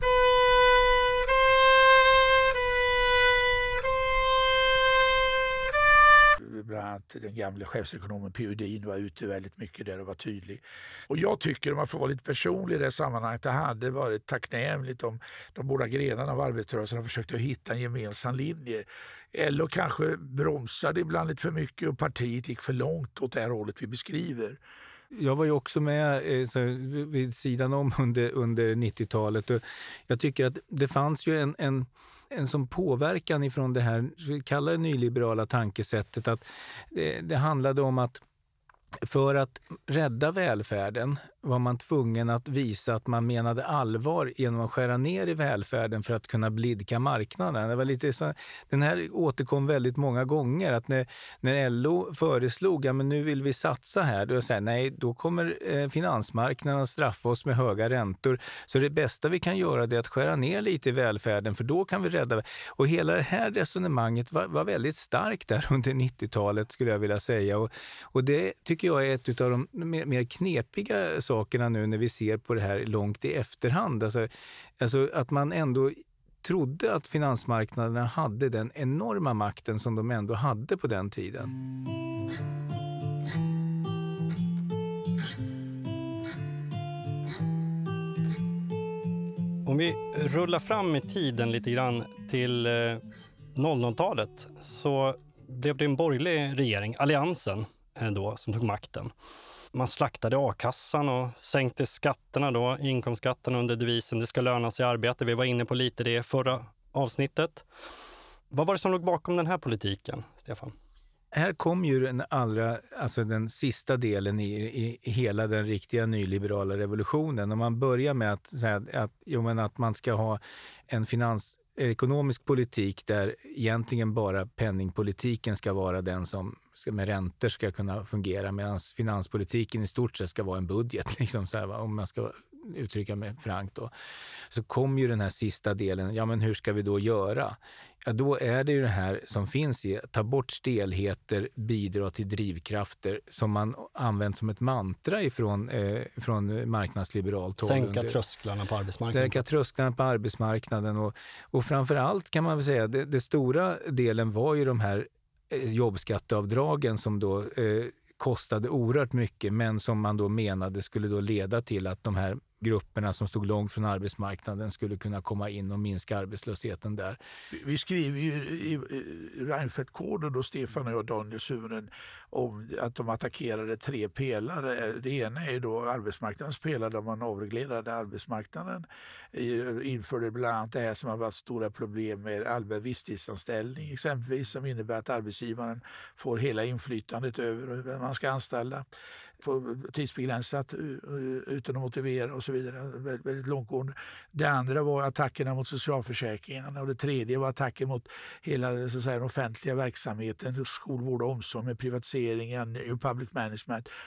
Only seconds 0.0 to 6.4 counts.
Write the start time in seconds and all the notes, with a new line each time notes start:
0.01 B4
1.27 C5
2.54 B4
3.83 C5
5.72 D5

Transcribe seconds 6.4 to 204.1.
Bland annat den gamle chefsekonomen P.O. Edin var ute väldigt mycket där och var tydlig. Och jag tycker, om man får vara lite personlig i det sammanhanget, det hade varit tacknämligt om de båda grenarna av arbetarrörelsen försökte hitta en gemensam linje. LO kanske bromsade ibland lite för mycket och partiet gick för långt åt det här hållet vi beskriver. Jag var ju också med eh, så, vid sidan om under, under 90-talet och jag tycker att det fanns ju en, en en sån påverkan ifrån det här, kalla det nyliberala tankesättet, att det, det handlade om att för att rädda välfärden var man tvungen att visa att man menade allvar genom att skära ner i välfärden för att kunna blidka marknaden. Det var lite så, den här återkom väldigt många gånger. att När, när LO föreslog att ja, nu vill vi satsa här, då säger nej, då kommer eh, finansmarknaden att straffa oss med höga räntor. Så det bästa vi kan göra är att skära ner lite i välfärden, för då kan vi rädda... Och hela det här resonemanget var, var väldigt starkt där under 90-talet, skulle jag vilja säga. Och, och det tycker tycker jag är ett av de mer, knepiga sakerna nu när vi ser på det här långt i efterhand. Alltså, alltså att man ändå trodde att finansmarknaderna hade den enorma makten som de ändå hade på den tiden. Om vi rullar fram i tiden lite grann till eh, 00-talet så blev det en borgerlig regering, Alliansen, då, som tog makten. Man slaktade a-kassan och sänkte skatterna då, inkomstskatten under devisen det ska löna sig arbete. Vi var inne på lite det förra avsnittet. Vad var det som låg bakom den här politiken, Stefan? Här kom ju den allra, alltså den sista delen i, i hela den riktiga nyliberala revolutionen. Om man börjar med att säga att, jo, men att man ska ha en finans ekonomisk politik där egentligen bara penningpolitiken ska vara den som med räntor ska kunna fungera medan finanspolitiken i stort sett ska vara en budget, liksom så här, om man ska uttrycka mig frankt. Då. Så kom ju den här sista delen, ja men hur ska vi då göra? Ja, då är det ju det här som finns i ta bort stelheter, bidra till drivkrafter som man använt som ett mantra ifrån eh, från marknadsliberalt håll. Sänka trösklarna på arbetsmarknaden. Sänka trösklarna på arbetsmarknaden och, och framför allt kan man väl säga, det, det stora delen var ju de här eh, jobbskatteavdragen som då eh, kostade oerhört mycket men som man då menade skulle då leda till att de här grupperna som stod långt från arbetsmarknaden skulle kunna komma in och minska arbetslösheten där. Vi skriver ju i Reinfeldt-koden, då Stefan och jag, Daniel Suhonen, om att de attackerade tre pelare. Det ena är då arbetsmarknadens pelare där man avreglerade arbetsmarknaden. Införde bland annat det här som har varit stora problem med allmän visstidsanställning exempelvis som innebär att arbetsgivaren får hela inflytandet över vem man ska anställa på tidsbegränsat utan att motivera och så vidare. Väldigt, väldigt långtgående. Det andra var attackerna mot socialförsäkringarna och det tredje var attacken mot hela så att säga, den offentliga verksamheten, skolvård och omsorg med privatiseringen, new public management.